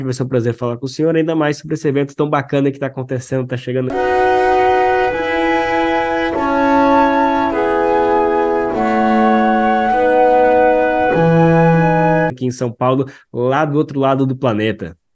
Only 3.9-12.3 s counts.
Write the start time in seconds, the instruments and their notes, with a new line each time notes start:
3.90 double bass D#4, horn F#4, clarinet B4, flute F#5
5.12 double bass E4, horn E4, flute G#5
6.33 double bass C#4, clarinet C#5, flute A5
7.50 double bass B3, clarinet G#4, flute G#5
8.73 double bass A3, clarinet C#5, flute F#5
9.91 double bass B3, horn D#4, clarinet B4
11.12 double bass E3, horn E4, flute G#5
11.72 horn D#4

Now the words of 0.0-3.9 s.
vai ser um prazer falar com o senhor, ainda mais sobre esse evento tão bacana que está acontecendo, está chegando